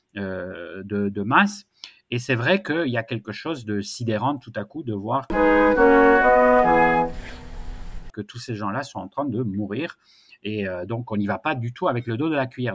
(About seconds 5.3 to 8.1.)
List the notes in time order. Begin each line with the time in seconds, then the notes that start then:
5.30 G#3 D#4 G#4 B4
5.74 A#3 C#4 F#4 C#5
6.21 B3 D#5
6.63 E3 G#4 G#5